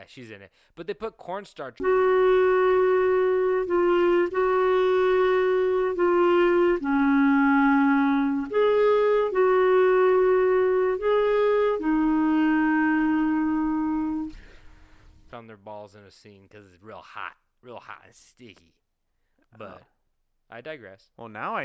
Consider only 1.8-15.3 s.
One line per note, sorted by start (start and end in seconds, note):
1.80 3.66 F#4
3.66 4.28 F4
4.31 5.95 F#4
5.95 6.78 F4
6.80 8.47 C#4
8.50 9.31 G#4
9.31 10.98 F#4
10.98 11.79 G#4
11.79 14.29 D#4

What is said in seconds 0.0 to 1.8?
she's in it. But they put cornstarch